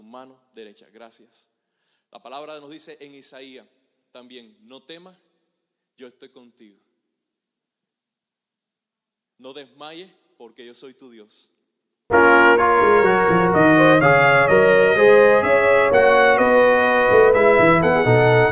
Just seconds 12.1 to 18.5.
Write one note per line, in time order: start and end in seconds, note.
12.10 12.81 A#3
12.10 12.58 C#4
12.10 12.58 F4
12.10 12.57 A#4
12.57 13.04 F4
12.57 13.77 A#4
12.57 13.52 C#5
12.81 13.01 G#3
13.01 13.25 F#3
13.01 13.99 F#4
13.29 13.52 F3
13.53 14.01 D#3
13.53 14.00 D#5
13.77 14.00 C5
14.00 14.48 C#3
14.00 14.49 G#4
14.00 14.95 C#5
14.00 14.47 F5
14.47 14.95 F#3
14.47 14.96 A#4
14.47 15.42 D#5
14.95 15.42 G#3
14.95 15.92 G#4
14.95 15.43 C5
15.42 15.90 C#4
15.42 16.37 C#5
15.42 15.90 E5
15.91 16.37 A#3
15.91 17.34 F#4
15.91 16.37 F#5
16.37 17.09 B3
16.37 17.80 B4
16.37 17.32 D#5
17.11 17.34 A3
17.33 17.58 G#3
17.33 18.04 E4
17.33 17.81 E5
17.59 17.82 E3
17.81 18.05 B3
17.81 17.92 A4
17.81 18.52 F#5
17.94 18.05 G#4
18.04 18.52 B2
18.04 18.52 D#4
18.04 18.52 A4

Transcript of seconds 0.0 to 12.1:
mano derecha. Gracias. La palabra nos dice en Isaías también, no temas, yo estoy contigo. No desmayes porque yo soy tu Dios.